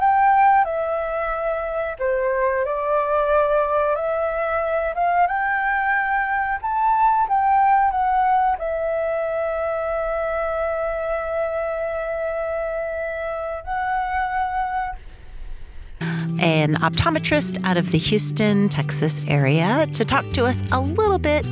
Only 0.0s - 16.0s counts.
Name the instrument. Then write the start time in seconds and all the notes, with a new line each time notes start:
flute
0.00 G5
0.64 E5
1.99 C5
2.65 D5
3.95 E5
4.94 F5
5.27 G5
6.61 A5
7.28 G5
7.91 F#5
8.58 E5
13.63 F#5